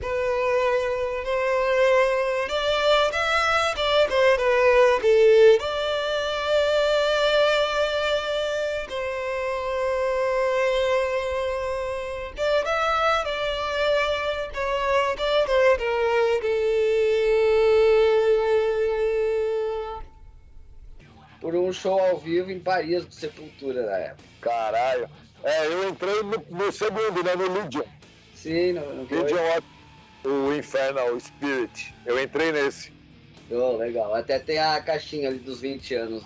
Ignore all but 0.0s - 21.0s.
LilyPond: \new Staff \with { instrumentName = "violin" } { \time 4/4 \tempo 4 = 96 b'2 c''2 | d''4 e''4 d''8 c''8 b'4 | a'4 d''2.~ | d''2~ d''16 c''4.~ c''16~ |
c''2.~ c''8. d''16~ | d''16 e''4 d''2 cis''8.~ | cis''16 d''8 c''8 ais'4 a'4.~ a'16~ | a'1 | }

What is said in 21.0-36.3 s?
por um show ao vivo em Paris do Sepultura na época. Caralho. É, eu entrei no, no segundo, né? No Legion. Sim, não foi? Legion, o Infernal Spirit. Eu entrei nesse. Oh, legal. Até tem a caixinha ali dos 20 anos.